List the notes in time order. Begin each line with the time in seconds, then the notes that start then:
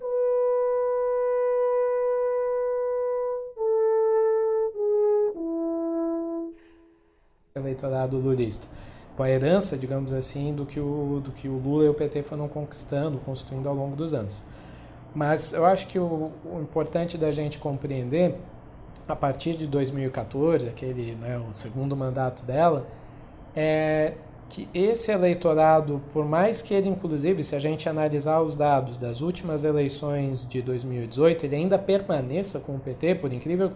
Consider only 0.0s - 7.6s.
0.00 B4
3.56 A4
4.74 G#4
5.35 E4